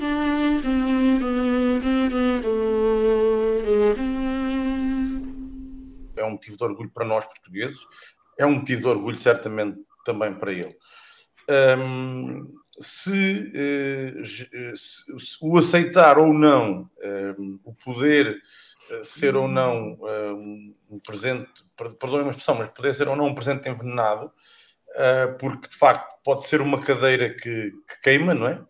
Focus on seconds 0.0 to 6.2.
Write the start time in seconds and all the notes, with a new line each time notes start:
0.00 D4
0.63 C4
1.20 B3
1.82 C4
2.10 B3
2.43 A3
3.64 G#3
3.96 C4